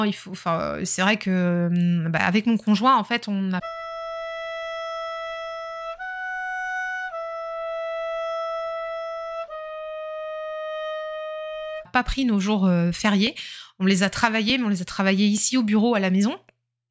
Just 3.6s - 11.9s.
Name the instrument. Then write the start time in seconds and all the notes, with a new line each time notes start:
clarinet
3.61 E5
5.97 F#5
7.11 E5
9.47 D#5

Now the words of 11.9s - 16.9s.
pas pris nos jours fériés. On les a travaillés, mais on les a travaillés ici au bureau à la maison.